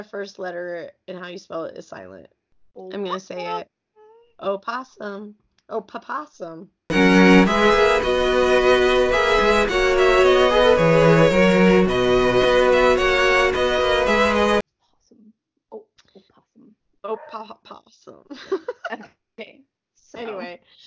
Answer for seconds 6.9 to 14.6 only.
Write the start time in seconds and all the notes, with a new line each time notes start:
6.90 F#3 C#4 A#4 F#5
7.46 G#3 G#4 B4 E5
7.72 A#3
8.02 B3 F#4 D#5
9.10 A#3 G#4 E5
9.40 G#3
9.68 A#3 F#4 C#5 F#5
9.98 E5
10.22 B3 D#5
10.50 G#4 B4
10.63 A4
10.76 E3 G#4 C#5
11.30 F#3 F#4 A#4
11.86 B2 B4 D#5
12.44 B3
12.72 E5
12.95 A#3 C#5 F#5
13.53 B3 B4 D#5
13.80 A#3
14.06 G#3 G#4 E5
14.34 D#5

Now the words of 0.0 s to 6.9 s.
first letter and how you spell it is silent. I'm gonna say it. Oh, oh possum. Oh, oh possum.